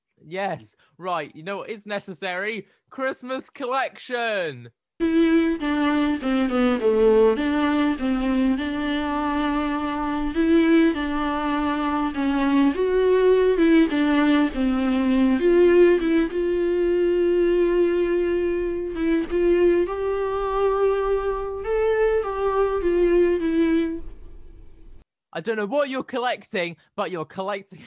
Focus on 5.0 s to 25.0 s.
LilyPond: \new Staff \with { instrumentName = "viola" } { \time 4/4 \tempo 4 = 101 e'4 d'4 c'8 b8 a4 | d'4 c'4 d'2~ | d'4 e'4 d'2 | cis'4 fis'4. e'8 d'4 |
c'4. f'4 e'8 f'4~ | f'2.~ f'8 e'8 | f'4 g'2. | a'4 g'4 f'4 e'4 | }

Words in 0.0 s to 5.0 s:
Yes, right. You know what is necessary? Christmas collection.